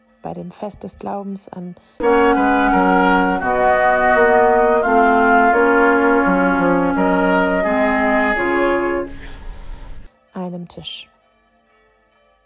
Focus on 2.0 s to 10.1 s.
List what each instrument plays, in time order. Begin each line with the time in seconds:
2.00 bassoon A#3, clarinet C#4, oboe C#5, flute F#5
2.35 bassoon G#3, oboe B4
2.71 bassoon F#3, oboe A#4
3.39 bassoon B2, clarinet B3, oboe F#4, flute D#5
4.14 bassoon A#3
4.80 bassoon A3, clarinet C4, oboe F4, flute F5
5.52 bassoon A#3, clarinet C#4, flute C#5
6.25 bassoon F#3
6.58 bassoon F3
6.94 bassoon F#3, oboe A#4, flute D#5
7.63 bassoon G#3, clarinet C4, oboe G#4
8.35 bassoon C#3, clarinet F4, flute C#5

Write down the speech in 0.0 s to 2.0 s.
bei dem Fest des Glaubens an